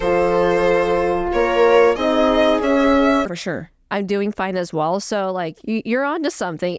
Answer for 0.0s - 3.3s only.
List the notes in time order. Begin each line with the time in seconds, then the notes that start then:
0.00 F3 F4 A4 C5
1.32 A#3 A#4 C#5
1.95 C4 D#4 G#4 D#5
2.60 C#4 E5